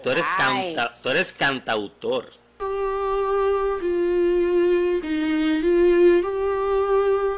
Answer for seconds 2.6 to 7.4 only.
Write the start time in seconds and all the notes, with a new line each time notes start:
2.60 G4
3.81 F4
5.03 D#4
5.62 F4
6.22 G4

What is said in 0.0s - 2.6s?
tú eres, tú eres cantautor